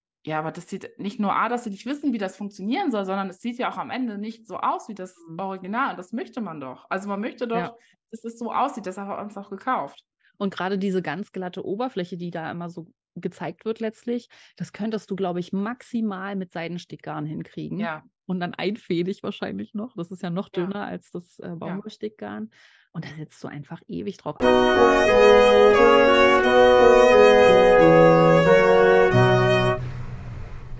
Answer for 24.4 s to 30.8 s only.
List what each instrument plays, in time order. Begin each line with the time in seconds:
24.40 tuba B3, trombone D#4, trumpet F#4, violin D#5
24.74 tuba A#3, trombone C#4
25.06 tuba G#3, trombone B3, trumpet G#4
25.73 tuba A#3, trombone C#4, violin C#5
26.07 trumpet F#4
26.42 trombone B3, tuba B3, violin D#5
26.79 tuba A#3
27.10 tuba G#3, trumpet G#4
27.47 tuba F#3
27.78 tuba E3, violin C#5
28.43 tuba F#3, trombone A#3, trumpet F#4
29.11 tuba B2, trombone F#3, violin D#5